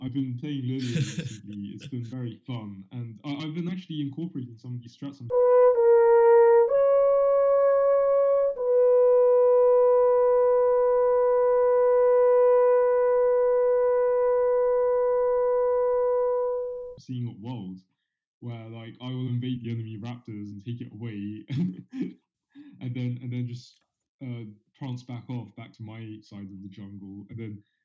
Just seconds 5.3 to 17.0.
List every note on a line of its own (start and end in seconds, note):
5.30 5.74 B4
5.74 6.68 A#4
6.68 8.56 C#5
8.56 16.98 B4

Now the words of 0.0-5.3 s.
I've been playing Lillia recently. it's been very fun, and I, I've been actually incorporating some of these strats I'm